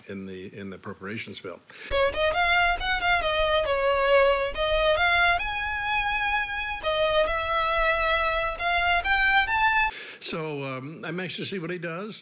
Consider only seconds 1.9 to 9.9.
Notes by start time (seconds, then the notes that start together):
1.91 C#5
2.13 D#5
2.33 F5
2.80 F#5
3.00 F5
3.21 D#5
3.65 C#5
4.54 D#5
4.96 F5
5.38 G#5
6.83 D#5
7.26 E5
8.58 F5
9.04 G5
9.47 A5